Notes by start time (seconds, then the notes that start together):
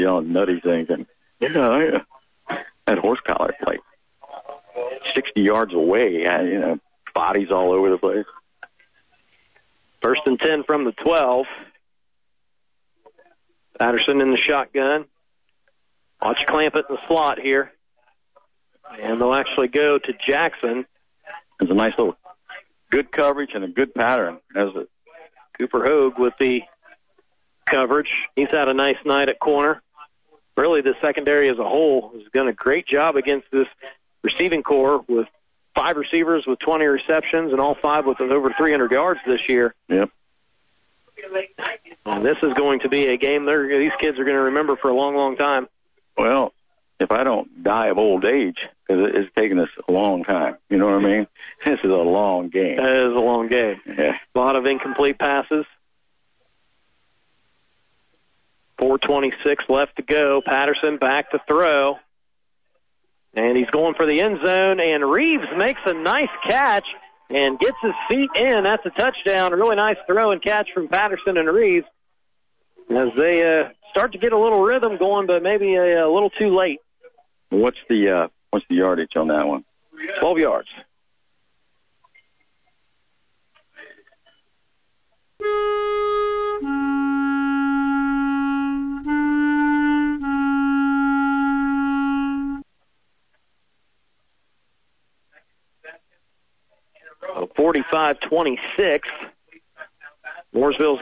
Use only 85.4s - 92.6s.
85.40 G#4
86.60 C#4
89.04 D4
90.18 C#4